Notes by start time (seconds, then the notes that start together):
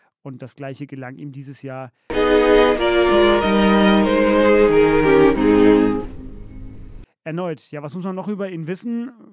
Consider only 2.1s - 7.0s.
2.10 B3 D#4 G#4 D#5
2.76 A#3 F4 A#4 D5
3.10 G#3
3.40 G3 D#4 D#5
4.04 G#3 C5
4.41 G#4
4.69 D#3 A#4
5.03 C#4 G4
5.34 G#2 C4 D#4 G#4